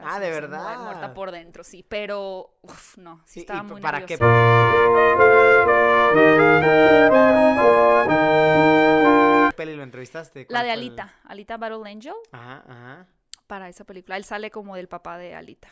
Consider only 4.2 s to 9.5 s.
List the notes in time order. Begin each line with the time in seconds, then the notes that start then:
4.20 A#2 F4 A#4 D5
4.69 A#3
4.94 D#5
5.15 A3 C5 F5
5.63 A#3 A#4 D5
6.11 D#3 G4 D#5
6.36 G#4 F5
6.61 D#4 A#4 D#5 G5
6.87 D4
7.09 C4 C5 G#5
7.34 D#4
7.55 A#3 F4 D5
8.07 D#3 D#4 A#4 G5
8.54 D#4
9.00 D4 F4